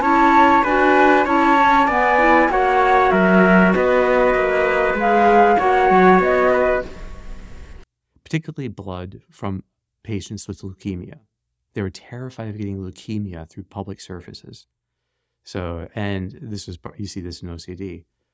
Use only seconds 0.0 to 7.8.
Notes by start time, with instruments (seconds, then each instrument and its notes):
0.00 cello C#4, clarinet E4, trumpet C#5, flute A5
0.63 cello D4, clarinet F#4, trumpet B4, flute G#5
1.25 cello C#4, clarinet E4, trumpet C#5, flute A5
1.58 clarinet C#4
1.86 cello B3, clarinet B3, trumpet D5, flute G#5
2.18 clarinet E4
2.48 cello A#3, clarinet F#4, trumpet C#5, flute F#5
3.10 cello F#3, trumpet A#4, flute E5
3.73 cello B3, trumpet B4, flute D#5
4.34 cello A#3
4.94 cello G#3, clarinet G#4, flute F5
5.58 cello A#3, clarinet F#4, trumpet C#5, flute F#5
5.90 cello F#3
6.19 cello B3, flute D#5
6.53 trumpet B4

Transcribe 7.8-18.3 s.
particularly blood from patients with leukemia. They were terrified of getting leukemia through public surfaces. So, and this was, you see this in OCD.